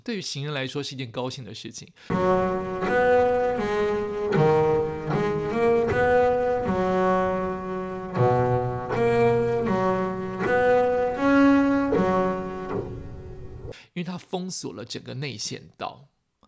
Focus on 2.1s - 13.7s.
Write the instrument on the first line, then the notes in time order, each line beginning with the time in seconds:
double bass
2.10 F#3
2.88 B3
3.58 G#3
4.36 D#3
5.13 G#3
5.51 A#3
5.90 B3
6.66 F#3
8.16 B2
8.95 A#3
9.66 F#3
10.45 B3
11.17 C#4
11.95 F#3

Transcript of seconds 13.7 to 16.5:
因为它封锁了整个内线道。